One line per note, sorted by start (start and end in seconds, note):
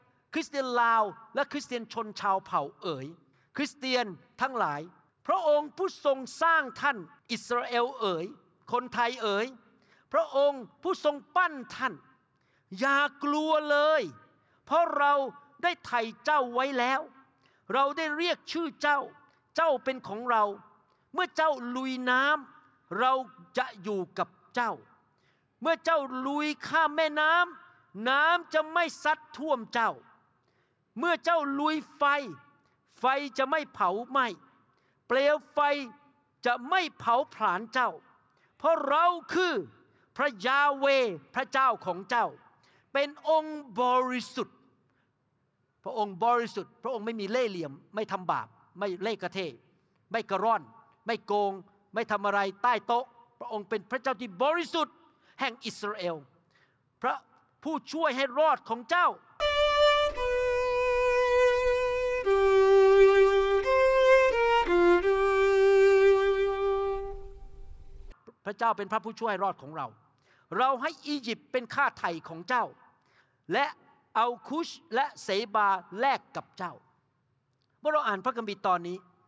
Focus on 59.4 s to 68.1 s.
59.40 60.10 D5
60.16 62.24 B4
62.24 63.63 G4
63.63 64.31 C5
64.31 64.66 A#4
64.67 65.02 F4
65.02 67.11 G4